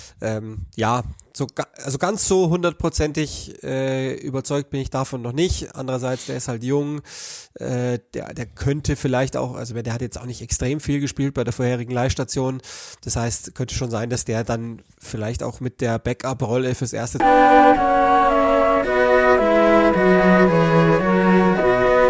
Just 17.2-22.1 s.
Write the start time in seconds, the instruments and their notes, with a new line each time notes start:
17.20 cello B3 D4, saxophone B4, flute G5
17.75 cello A#3 C#4, saxophone C#5, flute F#5
18.29 flute E5
18.83 cello B3 F#4, saxophone B4, flute D#5
19.37 cello G#3 E4, flute E5
19.93 cello F#3 F#4, flute D#5
20.47 cello E3 G#4, flute C#5
20.99 cello F#3 F#4, saxophone A#4
21.55 saxophone B4, flute D#5
21.61 cello B2
21.86 cello B3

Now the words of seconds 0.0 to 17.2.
ähm, ja, so, also ganz so hundertprozentig äh, überzeugt bin ich davon noch nicht. Andererseits, der ist halt jung, äh, der, der könnte vielleicht auch, also der hat jetzt auch nicht extrem viel gespielt bei der vorherigen Leihstation. Das heißt, könnte schon sein, dass der dann vielleicht auch mit der Backup-Rolle fürs Erste